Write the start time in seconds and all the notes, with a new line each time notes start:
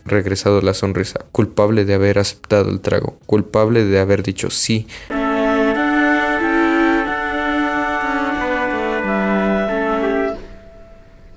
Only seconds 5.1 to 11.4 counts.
5.10 A3 C#4 A4 E5
5.75 D4 F#5
6.39 C#4 E4 G5
7.04 D4 F#5
8.01 C#4
8.38 B3 B4
8.71 A3
9.03 G3 E5
9.67 A3 C#4 A4
10.02 G4